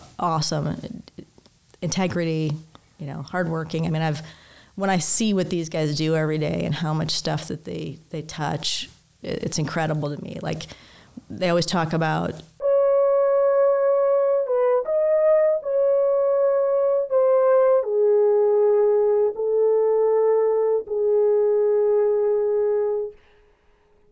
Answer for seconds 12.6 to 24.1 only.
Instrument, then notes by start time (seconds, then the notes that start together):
horn
12.60 C#5
14.46 B4
14.85 D#5
15.62 C#5
17.09 C5
17.83 G#4
19.35 A4
20.87 G#4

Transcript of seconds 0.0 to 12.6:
awesome integrity, you know, hardworking. I mean, I've when I see what these guys do every day and how much stuff that they they touch, it, it's incredible to me. Like they always talk about